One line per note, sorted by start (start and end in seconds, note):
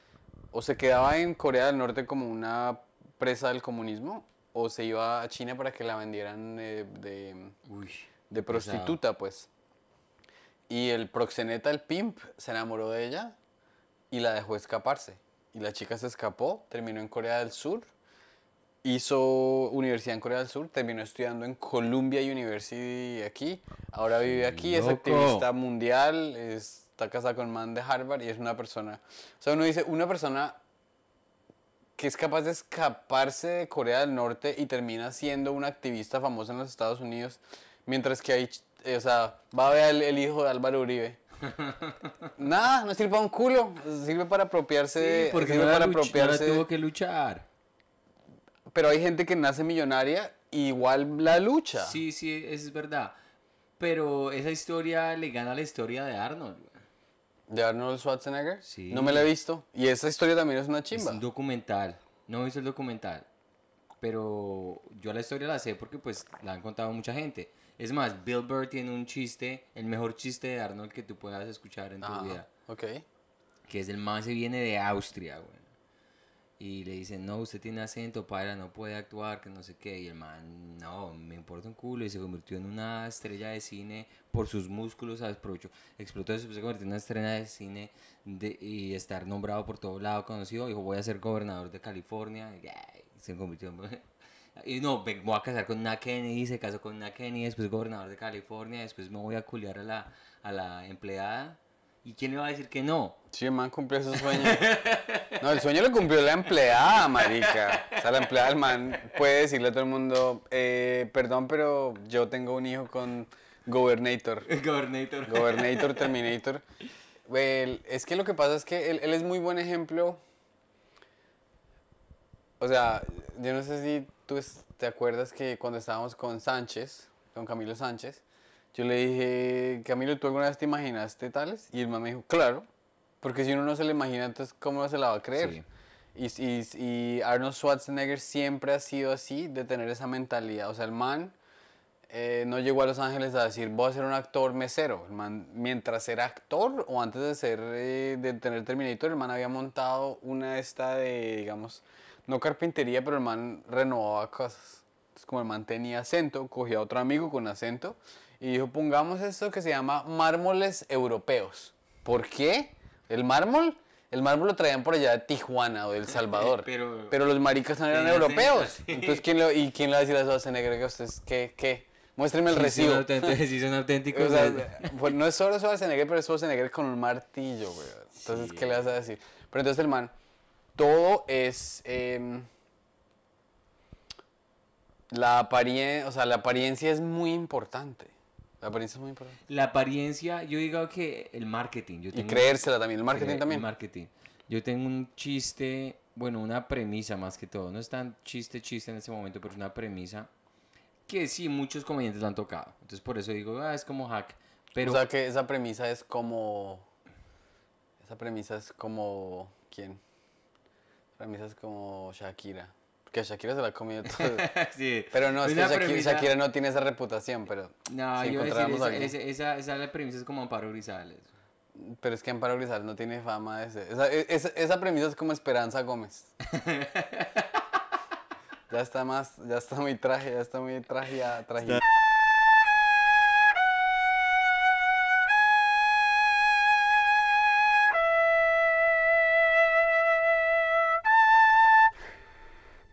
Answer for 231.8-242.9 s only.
231.80 232.65 A5
232.65 233.53 G#5
233.55 235.28 F#5
235.28 237.92 G#5
237.92 241.01 E5
241.03 241.91 A5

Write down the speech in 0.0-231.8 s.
o se quedaba en Corea del Norte como una presa del comunismo, o se iba a China para que la vendieran eh, de, Uy, de prostituta, pues. Y el proxeneta, el pimp, se enamoró de ella y la dejó escaparse. Y la chica se escapó, terminó en Corea del Sur, hizo universidad en Corea del Sur, terminó estudiando en Columbia University aquí, ahora vive aquí, es activista mundial, está casada con un man de Harvard y es una persona, o sea, uno dice, una persona que es capaz de escaparse de Corea del Norte y termina siendo un activista famoso en los Estados Unidos, mientras que hay, eh, o sea, va a ver el, el hijo de Álvaro Uribe. Nada, no sirve para un culo, sirve para apropiarse, Sí, porque sirve no para no apropiarse. tuvo que luchar. Pero hay gente que nace millonaria y igual la lucha. Sí, sí, es verdad. Pero esa historia le gana a la historia de Arnold. De Arnold Schwarzenegger. Sí. No me la he visto. Y esa historia también es una Es chimba. un documental. No he visto el documental. Pero yo la historia la sé porque pues la han contado mucha gente. Es más, Bill Burr tiene un chiste, el mejor chiste de Arnold que tú puedas escuchar en tu Ajá, vida. ok. Que es el man se viene de Austria, güey. Y le dicen, no, usted tiene acento, para, no puede actuar, que no sé qué. Y el man, no, me importa un culo. Y se convirtió en una estrella de cine por sus músculos, ¿sabes? Aprovechó, explotó eso, se convirtió en una estrella de cine de, y estar nombrado por todo lado, conocido. Dijo, voy a ser gobernador de California. Y, se convirtió en... Y no, me voy a casar con una Kennedy, se casó con una Kennedy, después gobernador de California, después me voy a culiar a la, a la empleada. ¿Y quién le va a decir que no? Sí, el man cumplió su sueño. No, el sueño lo cumplió la empleada, marica. O sea, la empleada del man puede decirle a todo el mundo, eh, perdón, pero yo tengo un hijo con Gobernator. Gobernator. Gobernator Terminator. Well, es que lo que pasa es que él, él es muy buen ejemplo. O sea, yo no sé si tú te acuerdas que cuando estábamos con Sánchez, con Camilo Sánchez, yo le dije, Camilo, ¿tú alguna vez te imaginaste tales? Y el man me dijo, claro, porque si uno no se le imagina, entonces ¿cómo se la va a creer? Y, y, y Arnold Schwarzenegger siempre ha sido así, de tener esa mentalidad. O sea, el man eh, no llegó a Los Ángeles a decir, voy a ser un actor mesero. El man, mientras era actor o antes de ser, eh, de tener Terminator, el man había montado una esta de, digamos, no carpintería, pero el man renovaba cosas. Entonces, como el man tenía acento, cogía a otro amigo con acento y dijo, pongamos esto que se llama mármoles europeos. ¿Por qué? ¿El mármol? El mármol lo traían por allá de Tijuana o de El Salvador. Pero- pero los maricas no eran europeos. sí. Entonces, ¿quién lo, ¿y quién le va a decir a Schwarzenegger que ustedes, qué, qué? Muéstreme el Sí, recibo. Son auténticos, sí, son auténticos. O sea, pues no es solo Schwarzenegger, pero es Schwarzenegger con un martillo, güey. Entonces, Sí. ¿qué le vas a decir? Pero entonces el man, todo es... em, la apariencia, o sea, la apariencia es muy importante. La apariencia es muy importante. La apariencia, yo digo que el marketing. Yo Y tengo- creérsela también, el marketing el también. marketing. Yo tengo un chiste, bueno, una premisa más que todo. No es tan chiste, chiste en ese momento, pero es una premisa que sí, muchos comediantes lo han tocado. Entonces, por eso digo, ah, es como hack. Pero O sea, que esa premisa es como... Esa premisa es como... ¿Quién? La premisa es como Shakira. A Shakira se la ha comido todo. sí, Pero no, es que Shakira, premisa- Shakira no tiene esa reputación, pero... No, si yo decir, esa, esa, esa, esa la premisa es como Amparo Grisales. Pero es que Amparo Grisal no tiene fama de ser... Esa, esa, esa premisa es como Esperanza Gómez. ya está más... Ya está muy traje, ya está muy trajeada, Está